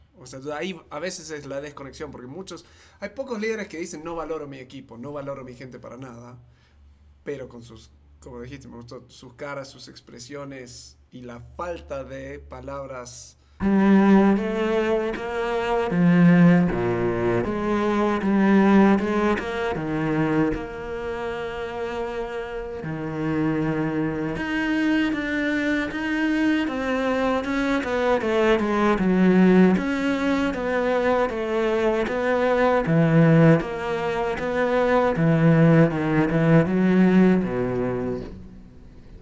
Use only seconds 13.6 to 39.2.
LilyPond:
\new Staff \with { instrumentName = "cello" } { \time 4/4 \tempo 4 = 78 g4 a4 ais4 f4 | ais,4 gis4 g4 gis8 ais8 | dis4 ais2. | dis2 dis'4 d'4 |
dis'4 c'4 cis'8 b8 a8 gis8 | fis4 cis'4 b4 a4 | b4 e4 ais4 b4 | e4 dis8 e8 fis4 b,4 | }